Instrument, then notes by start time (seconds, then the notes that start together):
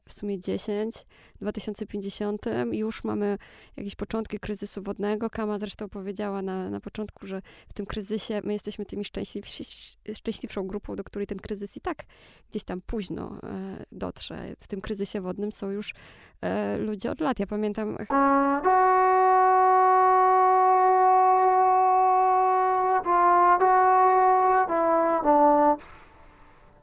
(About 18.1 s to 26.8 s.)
trombone
18.10 C#4
18.63 F#4
23.04 F4
23.59 F#4
24.68 E4
25.23 D4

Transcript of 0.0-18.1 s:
w sumie 10. W 2050 już mamy jakieś początki kryzysu wodnego. Kama zresztą powiedziała na, na początku, że w tym kryzysie my jesteśmy tymi szczęśliwszą grupą, do której ten kryzys i tak gdzieś tam późno e, dotrze. W tym kryzysie wodnym są już e, ludzie od lat. Ja pamiętam